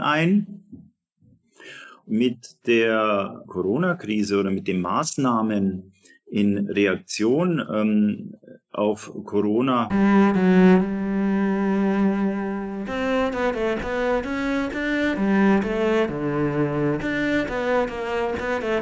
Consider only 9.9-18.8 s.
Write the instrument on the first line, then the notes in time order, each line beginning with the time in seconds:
cello
9.90 G3
10.34 F#3
10.80 G3
12.87 C4
13.33 B3
13.54 A3
13.82 B3
14.24 C#4
14.73 D4
15.16 G3
15.63 A3
16.08 D3
17.01 D4
17.48 B3
17.88 A#3
18.39 B3
18.61 A3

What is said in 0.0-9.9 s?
ein. Mit der Corona-Krise oder mit den Maßnahmen in Reaktion ähm, auf Corona